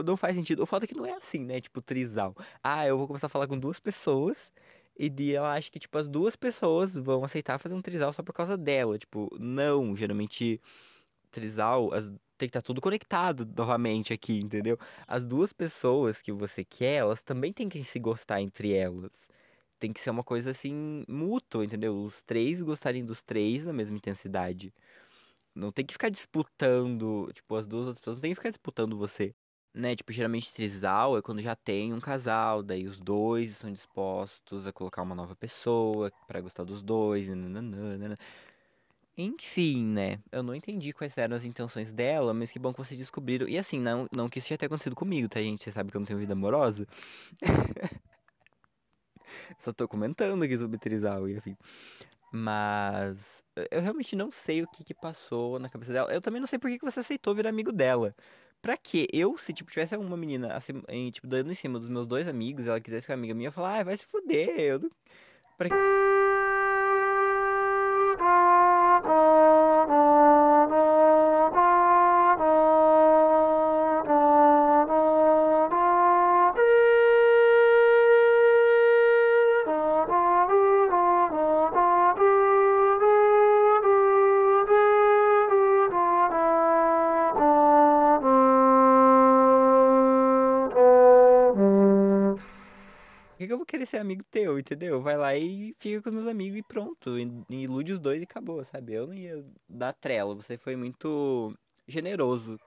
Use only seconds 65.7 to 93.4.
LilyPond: \new Staff \with { instrumentName = "trombone" } { \time 4/4 \tempo 4 = 72 g'2. f'4 | dis'4 d'4 dis'4 f'4 | dis'2 d'4 dis'4 | f'4 ais'2.~ |
ais'8. dis'8 f'8 g'8 f'8 dis'8 f'8 g'16~ | g'8. gis'4 g'4 gis'4 g'16~ | g'16 f'8 e'4~ e'16 d'4 c'4~ | c'2 b4 g4 | }